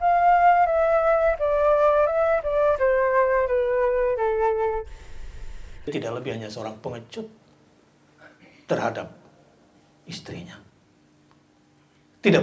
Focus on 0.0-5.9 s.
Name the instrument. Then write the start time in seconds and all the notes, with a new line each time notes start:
flute
0.00 F5
0.66 E5
1.39 D5
2.06 E5
2.43 D5
2.78 C5
3.47 B4
4.16 A4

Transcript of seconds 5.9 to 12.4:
tidak lebih hanya seorang pengecut terhadap istrinya. Tidak